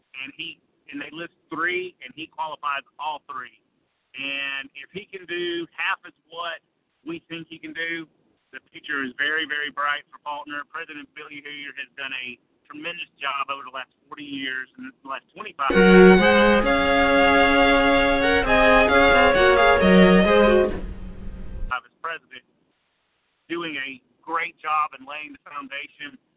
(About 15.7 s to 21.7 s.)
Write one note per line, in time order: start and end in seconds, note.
15.70 16.18 F#3
15.70 16.18 F#4
15.70 16.17 A#4
15.70 16.60 F#5
16.18 16.62 G#3
16.18 18.22 G#4
16.18 16.64 C5
16.62 18.42 C#4
16.62 18.45 C#5
16.62 18.21 F5
18.21 18.44 A#4
18.21 18.43 F#5
18.42 18.87 C4
18.42 19.34 G#4
18.42 18.91 D#5
18.42 18.88 G#5
18.88 19.11 C#4
18.88 20.26 C#5
18.88 19.33 F5
19.12 19.35 C4
19.34 19.80 A#3
19.34 19.57 F#4
19.34 19.56 F#5
19.56 19.79 G#4
19.56 19.78 F5
19.79 20.24 F#3
19.79 20.24 A#4
19.79 20.70 D#5
20.24 20.69 G#3
20.24 20.47 G#4
20.24 20.71 C5
20.47 20.69 F#4